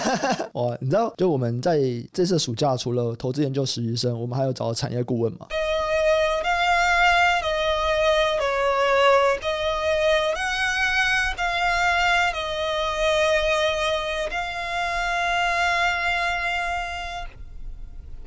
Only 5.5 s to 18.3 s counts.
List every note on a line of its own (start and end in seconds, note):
5.50 6.43 D#5
6.43 7.41 F5
7.41 8.39 D#5
8.39 9.38 C#5
9.42 10.35 D#5
10.35 11.33 F#5
11.37 12.33 F5
12.33 14.29 D#5
14.30 17.25 F5